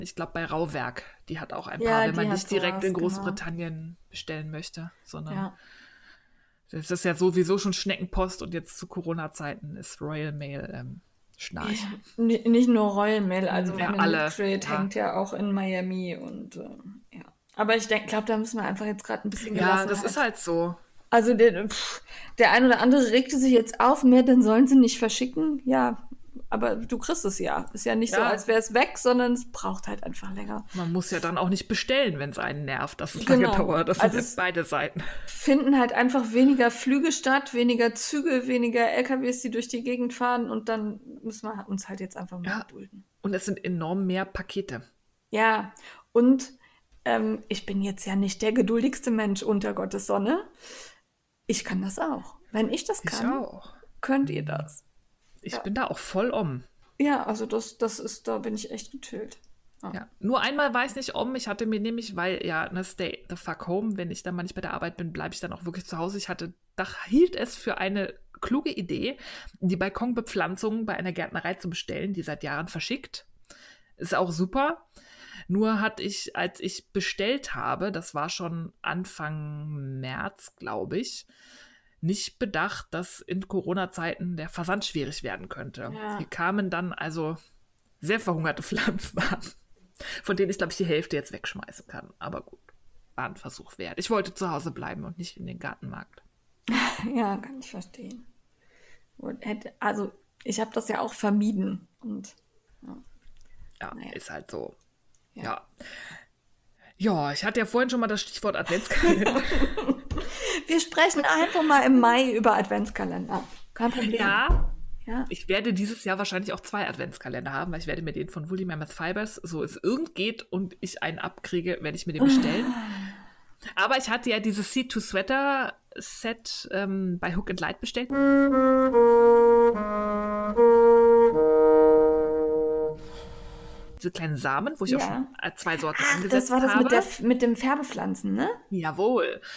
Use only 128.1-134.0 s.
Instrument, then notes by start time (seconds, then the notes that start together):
bassoon
128.10 C#4
128.50 C4
128.91 A#3
129.73 G#3
130.55 A#3
131.31 D#3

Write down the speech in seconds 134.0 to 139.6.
diese kleinen Samen, wo ich Ja. auch schon äh, zwei Sorten Ach, angesetzt das war das habe. mit, der, mit dem Färbepflanzen, ne? Jawohl.